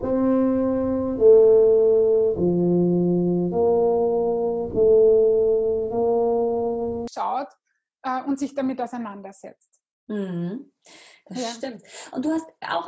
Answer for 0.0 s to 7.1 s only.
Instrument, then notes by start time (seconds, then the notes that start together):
tuba
0.02 C4
1.18 A3
2.36 F3
3.51 A#3
4.74 A3
5.90 A#3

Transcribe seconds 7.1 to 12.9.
schaut äh, und sich damit auseinandersetzt. Mhm. Das ja. stimmt. Und du hast auch